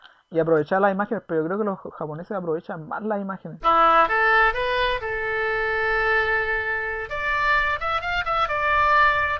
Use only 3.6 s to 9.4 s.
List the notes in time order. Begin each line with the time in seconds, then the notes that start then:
3.63 E4
4.08 A4
4.53 B4
5.01 A4
7.09 D5
7.80 E5
8.01 F5
8.25 E5
8.48 D5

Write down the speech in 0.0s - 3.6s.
y aprovechaba las imágenes, pero yo creo que los japoneses aprovechan más las imágenes.